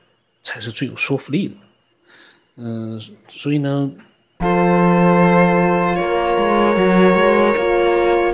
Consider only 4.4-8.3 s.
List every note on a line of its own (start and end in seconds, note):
4.40 5.98 F3
4.40 6.74 F4
4.40 5.99 A4
4.40 5.95 C5
5.95 6.37 A#3
5.95 8.34 A#4
5.95 8.32 C#5
6.37 6.76 G#3
6.74 7.15 F#3
6.74 7.53 F#4
7.15 7.54 G#3
7.56 8.34 A#3
7.56 8.34 F4